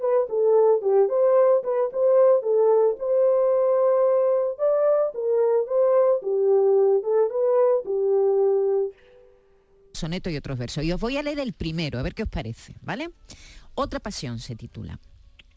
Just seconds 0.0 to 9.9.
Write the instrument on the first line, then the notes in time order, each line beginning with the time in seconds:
horn
0.00 B4
0.29 A4
0.81 G4
1.09 C5
1.63 B4
1.92 C5
2.42 A4
2.99 C5
4.58 D5
5.14 A#4
5.67 C5
6.22 G4
7.03 A4
7.30 B4
7.85 G4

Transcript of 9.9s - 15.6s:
sonetos y otros versos. Y os voy a leer el primero, a ver qué os parece, ¿vale? Otra pasión se titula.